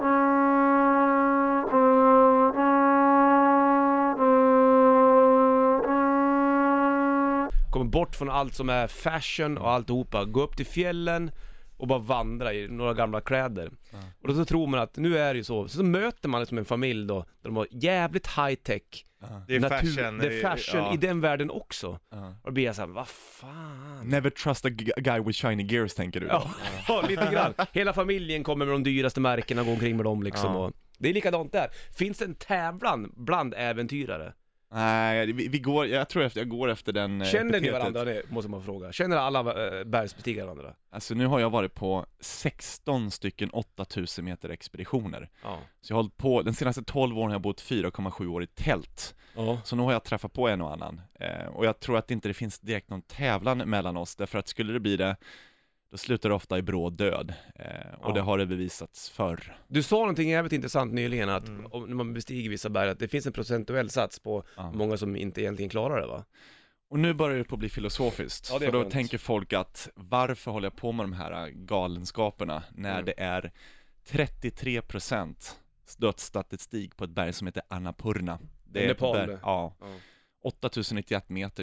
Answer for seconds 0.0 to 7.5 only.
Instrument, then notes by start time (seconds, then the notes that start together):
trombone
0.00 C#4
1.70 C4
2.53 C#4
4.16 C4
5.84 C#4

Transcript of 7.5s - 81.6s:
komma bort från allt som är fashion och alltihopa. Gå upp till fjällen och bara vandra i några gamla kläder. Och då så tror man att nu är det ju så. Så möter man liksom en familj då, där de har jävligt high tech Det är fashion. Det är fashion ja. i den världen också. Ja. Och då blir jag såhär, vad fan? Never trust a guy with shiny gears, tänker du då? Ja, ja, lite grann. Hela familjen kommer med de dyraste märkena och går omkring med dem liksom. Och det är likadant där. Finns det en tävlan bland äventyrare? Nej, vi, vi går, jag tror efter, jag går efter den eh, Känner ni epitetet. varandra det, måste man fråga. Känner alla äh, bergsbestigare varandra? Alltså nu har jag varit på 16 stycken 8000 meter expeditioner. Ja. Så jag har hållit på, den senaste 12 åren har jag bott 4,7 år i tält. Ja. Så nu har jag träffat på en och annan. Eh, och jag tror att inte det finns direkt någon tävlan mellan oss, därför att skulle det bli det, då slutar det ofta i bråd död. Eh, och Ja. det har det bevisats förr. Du sa någonting jävligt intressant nyligen att Mm. om, när man bestiger vissa berg, att det finns en procentuell sats på Ja. många som inte egentligen klarar det va? Och nu börjar det på att bli filosofiskt. Ja, för då skönt. tänker folk att varför håller jag på med de här galenskaperna när Mm. det är 33% dödsstatistik på ett berg som heter Annapurna. Det är Nepal, ett berg. Ja, Ja. 8091 meter.